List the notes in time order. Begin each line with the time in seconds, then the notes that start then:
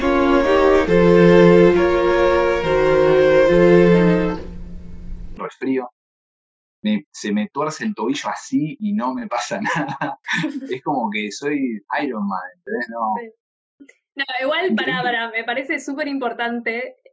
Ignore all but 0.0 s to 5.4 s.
0.00 A#3 C#4 F4 C#5
0.44 D#4 G4
0.86 F3 F4 A4 C5
1.75 A#3 A#4 C#5
2.62 D#3 F#4 C5
3.46 F3 F4 A4
3.93 D#4